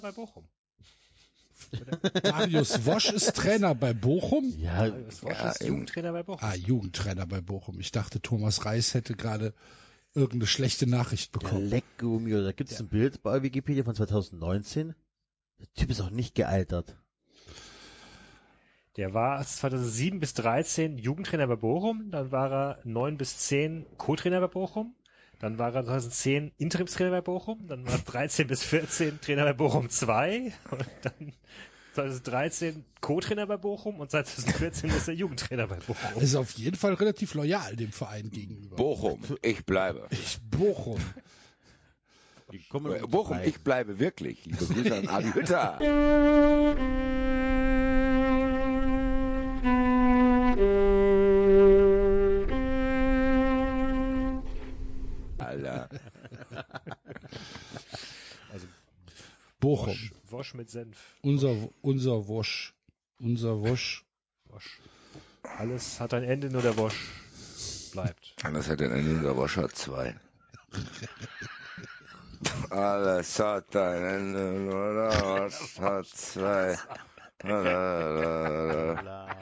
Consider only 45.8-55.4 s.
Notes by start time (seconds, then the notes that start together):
45.80 D4
46.77 C4
49.62 B3
50.57 G3
52.49 C4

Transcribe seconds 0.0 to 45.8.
bei Bochum. Marius Wosch ist Trainer bei Bochum. Ja, Das war Ja, eben. Jugendtrainer bei Bochum. Ah, Jugendtrainer bei Bochum. Ich dachte, Thomas Reis hätte gerade irgendeine schlechte Nachricht der bekommen. Mio. Da gibt es ein Bild bei Wikipedia von 2019. Der Typ ist auch nicht gealtert. Der war 2007 bis 13 Jugendtrainer bei Bochum, dann war er 9 bis 10 Co-Trainer bei Bochum, dann war er 2010 Interimstrainer bei Bochum, dann war er 13 bis 14 Trainer bei Bochum 2 und dann 2013 Co-Trainer bei Bochum und seit 2014 ist er Jugendtrainer bei Bochum. Ist auf jeden Fall relativ loyal dem Verein gegenüber. Bochum. Ich bleibe. Ich Bochum. Die kommen Äh, Bochum, ich bleibe wirklich. Liebe Grüße an Adi Hütter,